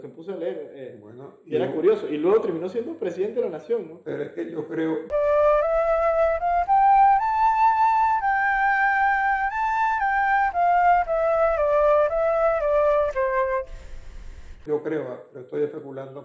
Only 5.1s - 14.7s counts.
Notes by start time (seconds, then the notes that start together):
5.10 D5
5.61 E5
6.39 F5
6.67 G5
7.18 A5
8.20 G5
9.50 A5
9.99 G5
10.53 F5
11.06 E5
11.57 D5
12.09 E5
12.60 D5
13.14 C5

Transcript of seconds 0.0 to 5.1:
que puse a leer. Eh, bueno, y, era curioso. Y luego terminó siendo presidente de la nación, ¿no? Pero es que yo creo,